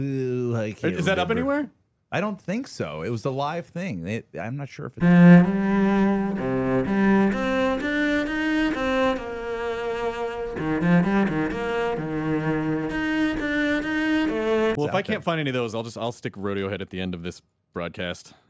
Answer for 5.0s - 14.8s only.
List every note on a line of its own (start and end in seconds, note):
5.00 5.44 F3
5.44 6.37 G3
6.38 6.85 C3
6.85 7.32 G3
7.33 7.79 C4
7.80 8.27 D4
8.27 8.73 D#4
8.74 9.16 C4
9.16 10.56 A#3
10.58 10.81 D#3
10.81 11.03 F3
11.03 11.27 G3
11.28 11.50 D#3
11.50 11.97 A#3
11.97 12.89 D#3
12.89 13.36 D#4
13.39 13.82 D4
13.82 14.29 D#4
14.29 14.75 A3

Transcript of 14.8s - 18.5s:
Well, if out I can't there. find any of those, I'll just I'll stick Radiohead at the end of this broadcast.